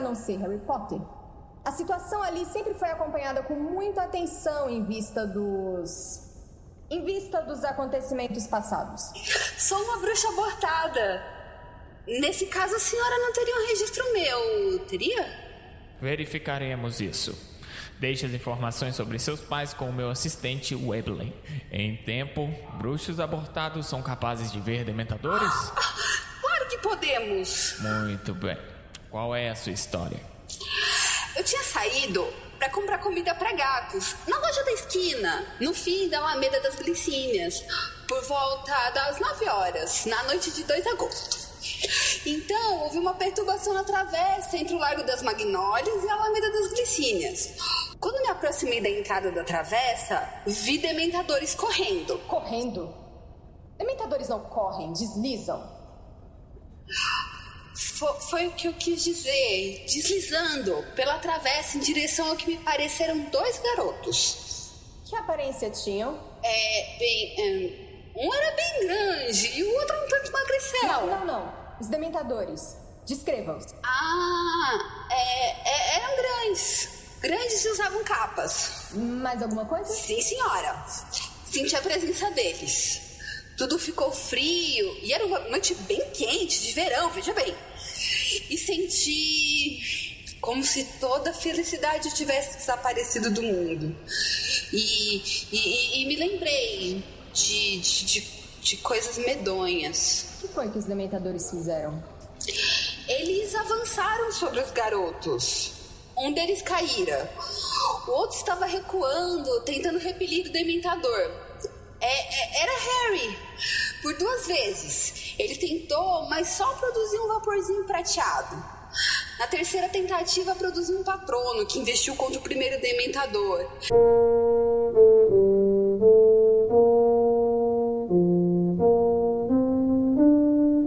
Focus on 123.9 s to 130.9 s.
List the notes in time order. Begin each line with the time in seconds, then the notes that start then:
123.90 A#3
124.93 A3
125.29 G3
125.99 A3
126.69 A#3
128.08 F3
128.79 A#3
129.48 C4
130.16 D4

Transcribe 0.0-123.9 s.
não ser Harry Potter. A situação ali sempre foi acompanhada com muita atenção em vista dos. em vista dos acontecimentos passados. Sou uma bruxa abortada. Nesse caso, a senhora não teria um registro meu, teria? Verificaremos isso. Deixe as informações sobre seus pais com o meu assistente Webley. Em tempo, bruxos abortados são capazes de ver dementadores? Podemos. Muito bem. Qual é a sua história? Eu tinha saído para comprar comida para gatos na loja da esquina, no fim da Alameda das Glicínias, por volta das 9 horas, na noite de 2 de agosto. Então, houve uma perturbação na travessa entre o Largo das Magnólias e a Alameda das Glicínias. Quando me aproximei da entrada da travessa, vi dementadores correndo. Correndo? Dementadores não correm, deslizam. Fo- foi o que eu quis dizer, deslizando pela travessa em direção ao que me pareceram dois garotos. Que aparência tinham? É, bem. é, um era bem grande e o outro um tanto magricel. Não, não, não. Os dementadores. Descrevam-os. Ah, é, é, eram grandes. Grandes e usavam capas. Mais alguma coisa? Sim, senhora. Senti a presença deles. Tudo ficou frio e era uma noite bem quente, de verão, veja bem. E senti como se toda a felicidade tivesse desaparecido do mundo. E, e- e me lembrei de, de, de- de coisas medonhas. O que foi que os dementadores fizeram? Eles avançaram sobre os garotos. Um deles caíra. O outro estava recuando, tentando repelir o dementador. É- é- era Harry. Por duas vezes. Ele tentou, mas só produziu um vaporzinho prateado. Na terceira tentativa, produziu um patrono que investiu contra o primeiro dementador.